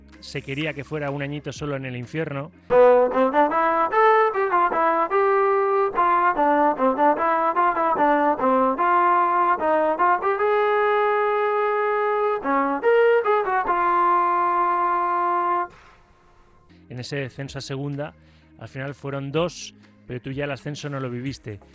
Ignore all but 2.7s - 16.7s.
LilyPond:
\new Staff \with { instrumentName = "trombone" } { \time 4/4 \tempo 4 = 148 b4 c'8 d'8 e'4 a'4 | g'8 f'8 e'4 g'2 | f'4 d'4 c'8 d'8 e'4 | f'8 e'8 d'4 c'4 f'4~ |
f'4 dis'4 f'8 g'8 gis'4~ | gis'1 | cis'4 ais'4 gis'8 fis'8 f'4~ | f'1 | }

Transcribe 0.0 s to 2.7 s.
se quería que fuera un añito solo en el infierno,